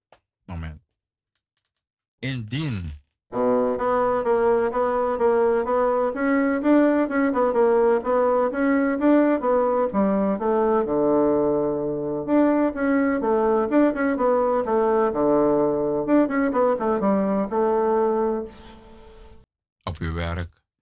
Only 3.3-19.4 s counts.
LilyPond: \new Staff \with { instrumentName = "bassoon" } { \time 4/4 \tempo 4 = 127 b,4 b4 ais4 b4 | ais4 b4 cis'4 d'4 | cis'8 b8 ais4 b4 cis'4 | d'4 b4 g4 a4 |
d2. d'4 | cis'4 a4 d'8 cis'8 b4 | a4 d2 d'8 cis'8 | b8 a8 g4 a2 | }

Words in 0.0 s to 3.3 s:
moment, indien